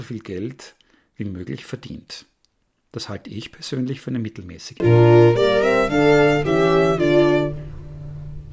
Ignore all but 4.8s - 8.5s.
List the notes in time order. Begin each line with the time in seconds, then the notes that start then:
4.80 A#2 D4 F4 A#4
5.35 G3 A#3 A#4 D5
5.61 C4 E5
5.88 D3 D4 A4 F5
6.44 E3 C#4 G4 E5
6.97 D3 D4 F4 D5